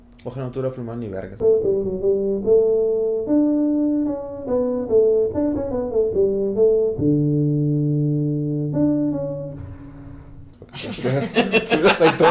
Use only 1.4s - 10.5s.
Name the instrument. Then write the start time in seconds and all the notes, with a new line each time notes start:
tuba
1.40 A3
1.63 G3
1.83 F#3
2.01 G3
2.44 A3
3.27 D4
4.05 C#4
4.47 B3
4.89 A3
5.34 D4
5.55 C#4
5.70 B3
5.91 A3
6.14 G3
6.55 A3
6.98 D3
8.72 D4
9.11 C#4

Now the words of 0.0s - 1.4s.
Ojalá no te hubiera firmado ni vergas.